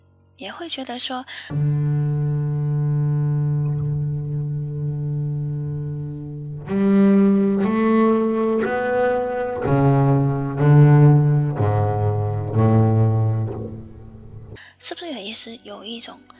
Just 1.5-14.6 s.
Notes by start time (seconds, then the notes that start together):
1.50 D3
6.67 G3
7.64 A3
8.64 B3
9.65 C#3
10.59 D3
11.57 G#2
12.55 A2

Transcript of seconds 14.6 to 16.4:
是不是也是有一种